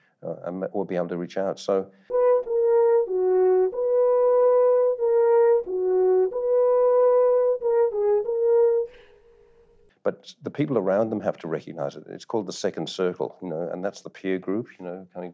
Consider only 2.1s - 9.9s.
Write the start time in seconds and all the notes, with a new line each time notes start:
2.10 B4
2.46 A#4
3.06 F#4
3.72 B4
4.98 A#4
5.66 F#4
6.31 B4
7.61 A#4
7.92 G#4
8.25 A#4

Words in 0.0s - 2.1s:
uh, or be able to reach out. So